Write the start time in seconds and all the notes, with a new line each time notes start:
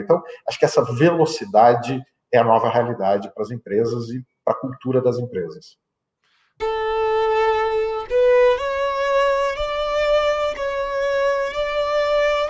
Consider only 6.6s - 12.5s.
6.60 A4
8.10 B4
8.58 C#5
9.56 D5
10.56 C#5
11.53 D5